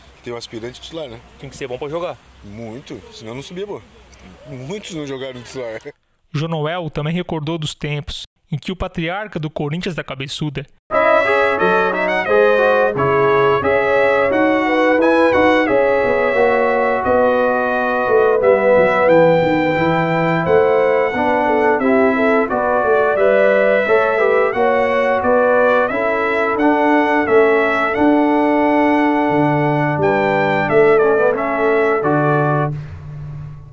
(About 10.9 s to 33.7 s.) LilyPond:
<<
  \new Staff \with { instrumentName = "trumpet" } { \time 4/4 \tempo 4 = 88 e''4 dis''8 e''16 fis''16 dis''4 cis''4 | e''4 fis''4 gis''8 fis''8 e''4~ | e''4 dis''2 e''4 | g''2 fis''2 |
e''4 d''4 e''2 | fis''4 d''4 e''4 fis''4 | e''4 fis''2. | g''4 e''8 d''8 e''4 d''4 | }
  \new Staff \with { instrumentName = "horn" } { \time 4/4 dis''8 cis''4. c''4 gis'4 | cis''4. b'4. cis''4~ | cis''4 b'2.~ | b'2 c''4 b'8 a'8 |
g'8 a'8 b'8 d''4. cis''8 b'8 | cis''4 b'4 a'2~ | a'1 | b'4 a'2. | }
  \new Staff \with { instrumentName = "trombone" } { \time 4/4 e'8 gis'8 a'8 dis'8 gis'8 fis'8 e'4 | gis'4 fis'4 e'8 fis'8 gis'4 | fis'2. b4~ | b4 e'2 d'4 |
e'4 fis'4 b'4 a'8 g'8 | fis'2 e'4 d'4 | cis'4 d'2.~ | d'4. cis'16 b16 cis'4 fis'4 | }
  \new Staff \with { instrumentName = "tuba" } { \time 4/4 cis'4 fis4 gis4 cis4 | cis'4 dis'4 e'8 dis'8 cis'8 b8 | ais4 b4. a8 g8 fis8 | e8 dis8 e4 a4 b4 |
c'4 b8 a8 g4 a4 | ais4 b4 cis'4 d'4 | a4 d'2 d4 | g4 a2 d4 | }
>>